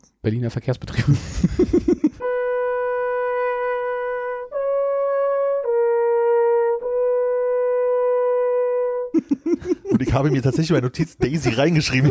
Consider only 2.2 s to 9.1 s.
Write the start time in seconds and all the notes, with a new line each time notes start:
2.20 B4
4.51 C#5
5.64 A#4
6.82 B4